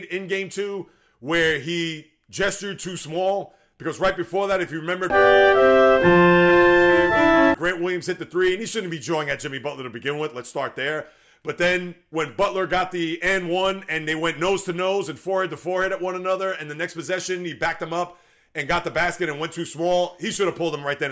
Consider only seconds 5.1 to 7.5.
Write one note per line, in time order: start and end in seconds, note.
5.10 5.56 B3
5.10 6.00 G4
5.10 5.55 D5
5.10 5.54 G5
5.54 6.01 C4
5.54 7.09 C5
5.54 5.99 E5
6.00 6.47 F3
6.00 7.12 F4
6.00 7.54 A5
6.47 6.88 F4
6.88 7.10 E4
7.09 7.34 D4
7.09 7.54 E4
7.09 7.54 E5
7.34 7.54 C#4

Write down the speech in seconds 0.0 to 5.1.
in game two, where he gestured too small because right before that, if you remember,